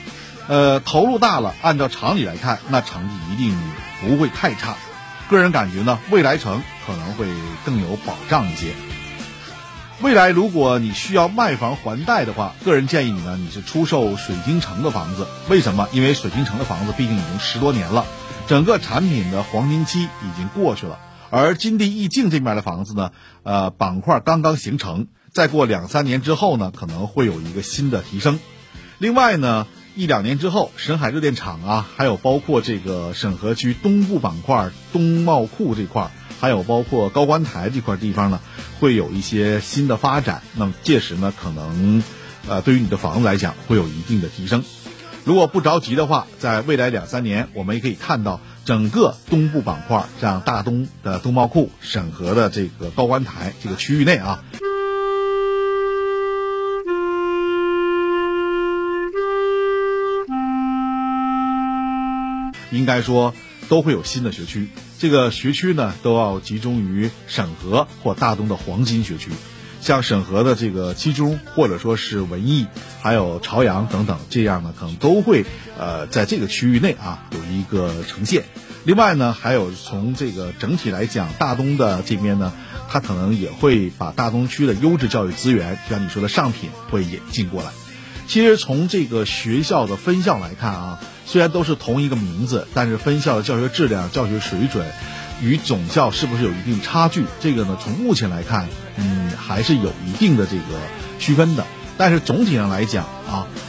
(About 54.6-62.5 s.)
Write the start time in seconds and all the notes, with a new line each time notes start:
54.60 G4
56.84 F4
59.12 G4
60.27 C4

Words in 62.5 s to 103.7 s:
应该说都会有新的学区。这个学区呢，都要集中于沈河或大东的黄金学区。像沈河的这个七中，或者说是文艺，还有朝阳等等，这样呢，可能都会呃在这个区域内啊有一个呈现。另外呢，还有从这个整体来讲，大东的这边呢，它可能也会把大东区的优质教育资源，像你说的上品会引进过来。其实从这个学校的分校来看啊，虽然都是同一个名字，但是分校的教学质量、教学水准。与总校是不是有一定差距？这个呢，从目前来看，嗯，还是有一定的这个区分的。但是总体上来讲啊，